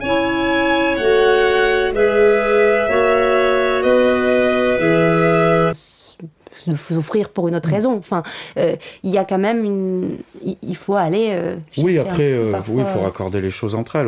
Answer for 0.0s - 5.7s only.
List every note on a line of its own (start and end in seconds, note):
0.00 0.97 C#4
0.00 1.00 E4
0.00 1.92 C#5
0.00 0.95 G#5
0.96 1.92 A3
0.96 1.94 F#4
0.96 1.91 F#5
1.92 2.87 G#3
1.92 2.88 G#4
1.92 2.88 B4
1.92 3.82 E5
2.88 3.83 A#3
2.88 4.78 F#4
2.88 3.83 C#5
3.82 4.78 B3
3.82 5.73 B4
3.82 4.77 D#5
4.78 5.73 E3
4.78 5.73 G#4
4.78 5.73 E5